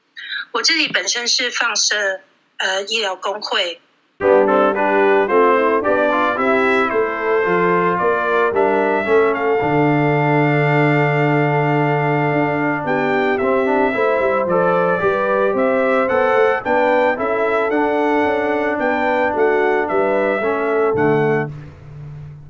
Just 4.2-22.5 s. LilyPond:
<<
  \new Staff \with { instrumentName = "trumpet" } { \time 4/4 \tempo 4 = 111 g'8 a'8 b'4 c''4 d''4 | e''4 c''2 d''4 | e''4. f''2~ f''8~ | f''1 |
g''4 e''2 d''4~ | d''4 e''4 fis''4 g''4 | e''4 fis''2 g''4 | fis''4 e''2 fis''4 | }
  \new Staff \with { instrumentName = "horn" } { \time 4/4 d'4 g'4 f'8 e'8 d'4 | g'4 a'2 ais'4~ | ais'4 a'2.~ | a'1 |
g'2 c''2 | b'4 c''2 b'4 | a'2. b'4 | fis'4 b'4 a'2 | }
  \new Staff \with { instrumentName = "trombone" } { \time 4/4 b8 c'8 d'4 c'4 g'8 f'8 | e'2 f'2 | d'4 cis'4 d'2~ | d'1~ |
d'4 c'8 d'8 e'4 a'4 | g'2 a'4 d'4 | e'4 d'2.~ | d'2 cis'4 a4 | }
  \new Staff \with { instrumentName = "tuba" } { \time 4/4 g2 a4 b4 | c'4 a4 f4 ais4 | g4 a4 d2~ | d2. d'4 |
b4 c'4 a8 g8 f4 | g4 c'4 b8 a8 b4 | cis'4 d'4 cis'4 b4 | a4 g4 a4 d4 | }
>>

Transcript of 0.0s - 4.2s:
我自己本身是放射呃医疗工会